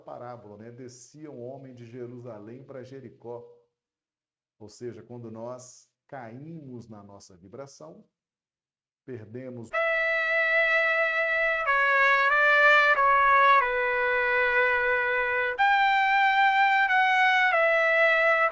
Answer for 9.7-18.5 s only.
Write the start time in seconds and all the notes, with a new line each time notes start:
9.73 E5
11.66 C#5
12.30 D5
12.95 C#5
13.60 B4
15.58 G5
16.88 F#5
17.52 E5